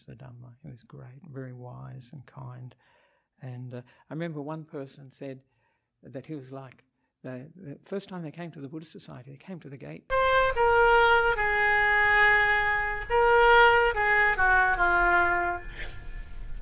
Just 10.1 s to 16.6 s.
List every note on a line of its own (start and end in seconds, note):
10.10 10.52 C5
10.55 11.36 A#4
11.36 13.05 G#4
13.09 13.94 A#4
13.94 14.36 G#4
14.36 14.77 F#4
14.77 15.61 F4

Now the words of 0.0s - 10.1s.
the Dhamma. He was great, very wise and kind. And uh, I remember one person said that he was like, the, the first time they came to the Buddhist Society, they came to the gate